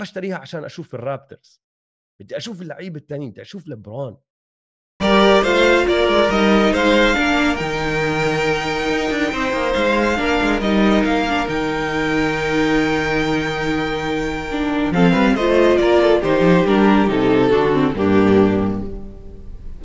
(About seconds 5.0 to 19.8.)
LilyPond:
<<
  \new Staff \with { instrumentName = "violin" } { \time 4/4 \tempo 4 = 139 d''4 f''4 d''4 dis''4 | f''2 g''2~ | g''2. f''4~ | f''4 dis''4 f''4 g''4~ |
g''1~ | g''2. f''4 | dis''4 d''4 c''4 ais'4 | a'2 g'2 | }
  \new Staff \with { instrumentName = "violin" } { \time 4/4 ais'4 c''4 ais'2 | c''4 ais'2.~ | ais'2 c''2 | ais'1~ |
ais'1~ | ais'2. a'8 b'8 | c''4 ais'8 a'8 g'2~ | g'4 fis'4 d'2 | }
  \new Staff \with { instrumentName = "viola" } { \time 4/4 g'4 f'2 dis'4~ | dis'4 d'4 dis'2~ | dis'1 | d'4 dis'4. d'8 dis'4~ |
dis'1~ | dis'2 d'4 c'4 | f'2 dis'4 d'4 | dis'4 d'8 c'8 ais2 | }
  \new Staff \with { instrumentName = "cello" } { \time 4/4 g4 a4 ais8 gis8 g4 | gis4 ais4 dis2~ | dis4 dis'8 d'8 c'8 ais8 gis4 | ais8 gis8 g4 ais4 dis4~ |
dis1~ | dis2. f8 g8 | a4 ais4 dis8 f8 g4 | c4 d4 g,2 | }
>>